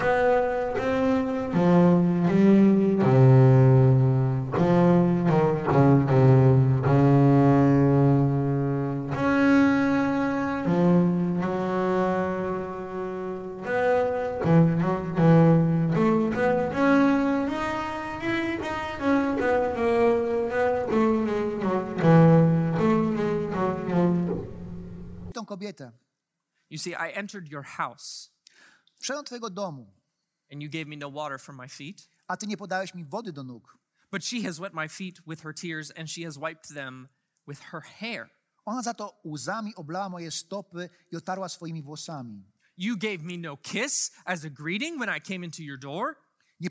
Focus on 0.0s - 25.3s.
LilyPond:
\new Staff \with { instrumentName = "double bass" } { \time 4/4 \tempo 4 = 79 b4 c'4 f4 g4 | c2 f4 dis8 cis8 | c4 cis2. | cis'2 f4 fis4~ |
fis2 b4 e8 fis8 | e4 a8 b8 cis'4 dis'4 | e'8 dis'8 cis'8 b8 ais4 b8 a8 | gis8 fis8 e4 a8 gis8 fis8 f8 | }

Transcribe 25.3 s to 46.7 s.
tą kobietę? You see, I entered your house Wszedłem do twojego domu, and you gave me no water for my feet, a ty nie podałeś mi wody do nóg. but she has wet my feet with her tears and she has wiped them with her hair. Ona za to łzami oblała moje stopy i otarła swoimi włosami. You gave me no kiss as a greeting when I came into your door, Nie